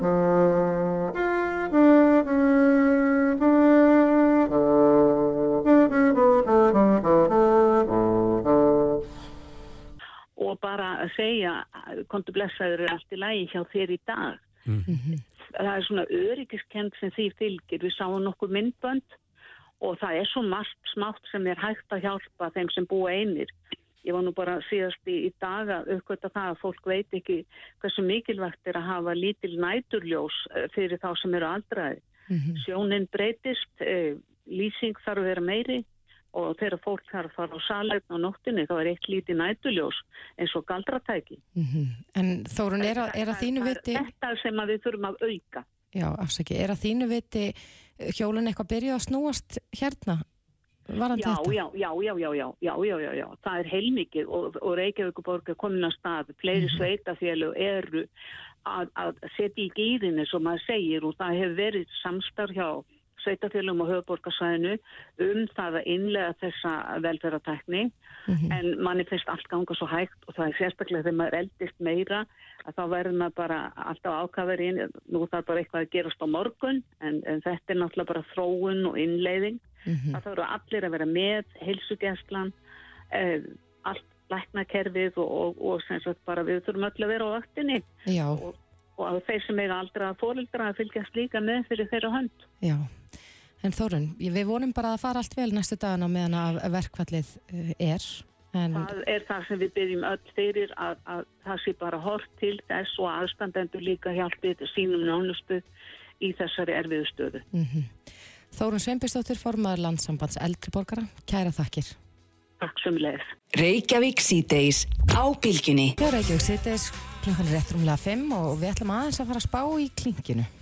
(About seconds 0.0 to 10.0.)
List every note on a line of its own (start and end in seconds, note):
0.00 1.12 F3
1.13 1.69 F4
1.70 2.24 D4
2.24 3.36 C#4
3.39 4.49 D4
4.49 5.61 D3
5.64 5.89 D4
5.89 6.14 C#4
6.14 6.42 B3
6.46 6.72 A3
6.72 7.00 G3
7.02 7.28 E3
7.28 7.84 A3
7.86 8.42 A2
8.43 8.99 D3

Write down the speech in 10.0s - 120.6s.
og bara að segja kontu blessaður er allt í lægi hjá þér í dag? Mm. -hmm. það er svona öryggiskend sem því fylgir. Við sáum nokkur myndbönd og það er svo margt smátt sem er hægt að hjálpa þeim sem búa einir ég var nú bara síðast í, í dag að aukvölda það að fólk veit ekki hversu mikilvægt er að hafa lítil næturljós eh, fyrir þá sem eru aldraði mm -hmm. sjónin breytist eh, lýsing þarf að vera meiri og þegar fólk þarf að fara á salegn á nóttinni þá er eitt lítið nætuljós eins og galdratæki. Mm -hmm. En Þórun, er, að, er að þínu viti... Þetta er sem við þurfum að auka. Já, afsaki, er að þínu viti hjólun eitthvað byrjuð að snúast hérna? Já, já, já, já, já, já, já, já, já, já, það er heilmikið og, og Reykjavíkuborg er komin að stað, fleiri -hmm. sveitafélag eru að, að setja í gýðinni sem maður segir og það hefur verið samstarf hjá sveitafélum og höfuborgarsvæðinu um það að innlega þessa velferðartækni. Mm -hmm. en manni finnst allt ganga svo hægt og það er sérstaklega þegar maður eldist meira að þá verður maður bara alltaf ákafverðin, nú þarf bara eitthvað að gerast á morgun en, en þetta er náttúrulega bara þróun og innleiðing. Mm -hmm. það þarf allir að vera með heilsugjastlan eh, allt læknakerfið og, og, og sem sagt bara við þurfum öll að vera á vaktinni. Og, og þeir sem eiga aldra fórildra að fylgjast líka með fyrir þeirra hönd. Já En Þórun, við vonum bara að fara allt vel næstu dagina meðan að verkvallið eh, er. En... Það er það sem við byrjum öll fyrir að, að það sé bara hort til þess og aðstandendur líka hjálpið sínum nánustu í þessari erfiðu stöðu. Mm -hmm. Þórun Sveinbjörnsdóttir, formadur landsambands eldriborgara, kæra þakkir. Takk sem leið. Reykjavík síðdeis á bylginni. Já, Reykjavík síðdeis, klukkan er rétt rúmlega 5 og við ætlum aðeins að fara að spá í klinginu.